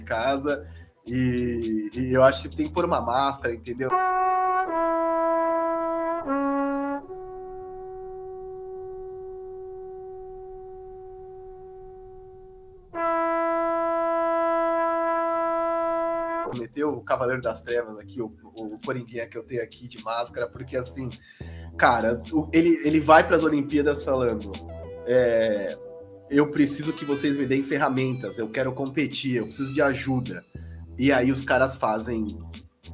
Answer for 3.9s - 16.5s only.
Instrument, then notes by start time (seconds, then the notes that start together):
trombone
3.90 F#4
4.67 E4
6.25 C#4
7.02 F#4
12.94 E4